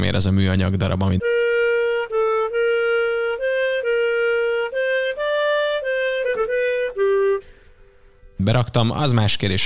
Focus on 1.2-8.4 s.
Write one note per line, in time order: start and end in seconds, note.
1.20 2.08 A#4
2.09 2.50 A4
2.50 3.38 A#4
3.38 3.82 C5
3.83 4.71 A#4
4.72 5.16 C5
5.16 5.82 D5
5.82 6.24 C5
6.24 6.35 B4
6.35 6.46 A4
6.47 6.91 B4
6.95 7.39 G4